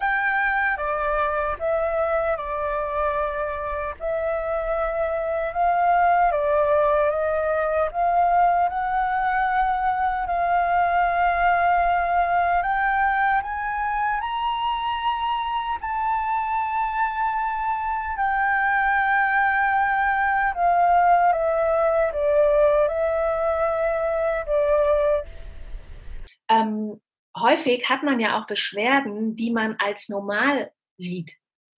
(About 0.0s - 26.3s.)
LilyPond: \new Staff \with { instrumentName = "flute" } { \time 4/4 \tempo 4 = 76 g''4 d''4 e''4 d''4~ | d''4 e''2 f''4 | d''4 dis''4 f''4 fis''4~ | fis''4 f''2. |
g''4 gis''4 ais''2 | a''2. g''4~ | g''2 f''4 e''4 | d''4 e''2 d''4 | }